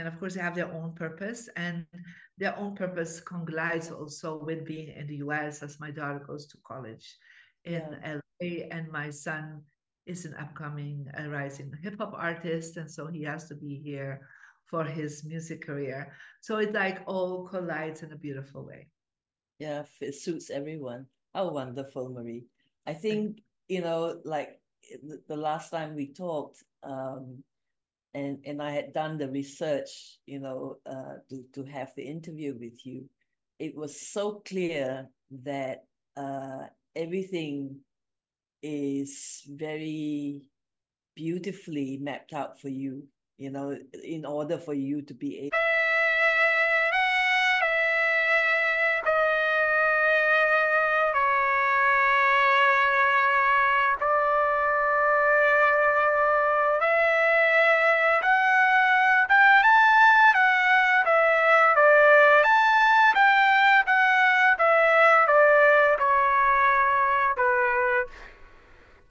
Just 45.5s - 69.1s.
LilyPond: \new Staff \with { instrumentName = "trumpet" } { \time 4/4 \tempo 4 = 85 e''2 fis''4 e''4~ | e''4 dis''2. | cis''1 | d''1 |
e''2 fis''4. g''8 | a''4 fis''4 e''4 d''4 | a''4 g''4 fis''4 e''4 | d''4 cis''2 b'4 | }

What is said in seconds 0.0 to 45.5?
And of course they have their own purpose and their own purpose conglides also with being in the us as my daughter goes to college in yeah. la and my son is an upcoming uh, rising hip hop artist, and so he has to be here for his music career. So it like all collides in a beautiful way. Yeah, it suits everyone. How wonderful, Marie. I think, you know, like the last time we talked, um, and and I had done the research, you know, uh, to to have the interview with you. It was so clear that uh, everything is very beautifully mapped out for you, you know, in order for you to be